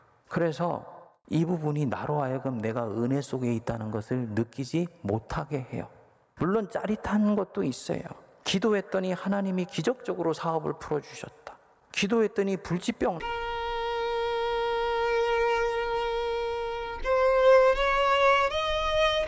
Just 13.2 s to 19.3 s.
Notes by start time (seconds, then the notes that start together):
13.20 A#4
17.03 C5
17.75 C#5
18.50 D#5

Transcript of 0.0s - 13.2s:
그래서 이 부분이 나로 하여금 내가 은혜 속에 있다는 것을 느끼지 못하게 해요. 물론 짜릿한 것도 있어요. 기도했더니 하나님이 기적적으로 사업을 풀어주셨다. 기도했더니 불치병